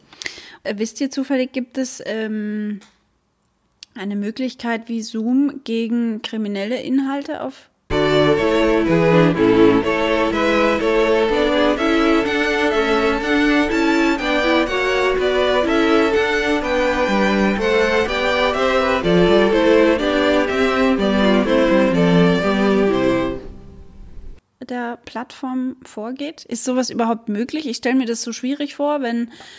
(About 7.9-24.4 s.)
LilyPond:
<<
  \new Staff \with { instrumentName = "violin" } { \time 4/4 \tempo 4 = 124 d''4 cis''4 b'4 a'4 | cis''4 e''4 cis''4 d''4 | e''4 fis''4 e''4 fis''4 | a''4 g''4 fis''4 d''4 |
e''4 fis''4 g''2 | fis''4 g''4 e''4 d''4 | c''4 d''4 e''4 d''4 | c''4 d''2 c''4 | }
  \new Staff \with { instrumentName = "violin" } { \time 4/4 a'2 gis'4 e'4 | a'4 b'4 a'4. gis'8 | a'1~ | a'4 d''4 cis''4 b'4 |
a'2 b'2 | c''4 d''4 c''8 b'8 a'4~ | a'4 g'2~ g'8 f'8 | e'4 a'4 g'2 | }
  \new Staff \with { instrumentName = "viola" } { \time 4/4 fis'4 e'4. d'8 cis'4 | e'2. d'4 | e'4 d'4 a4 d'4 | e'4 d'8 e'8 fis'2 |
e'4 d'2. | a'4 g'2 f'4 | e'4 d'4 c'4 b4 | c'2 b4 e'4 | }
  \new Staff \with { instrumentName = "cello" } { \time 4/4 d4 a4 e4 a,4 | a4 gis4 a4 b4 | cis'4 d'4 cis'4 d'4 | cis'4 b4 ais4 b4 |
cis'4 d'4 b4 g4 | a4 b4 c'4 f8 g8 | a4 b4 c'4 g4 | a8 g8 f4 g4 c4 | }
>>